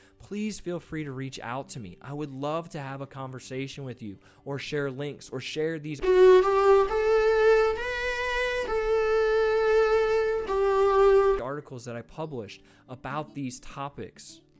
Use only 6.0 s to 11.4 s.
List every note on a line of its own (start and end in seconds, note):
6.02 6.42 F#4
6.42 6.87 G4
6.89 7.76 A4
7.76 8.66 B4
8.67 10.46 A4
10.47 11.37 G4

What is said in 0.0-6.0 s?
please feel free to reach out to me. I would love to have a conversation with you or share links or share these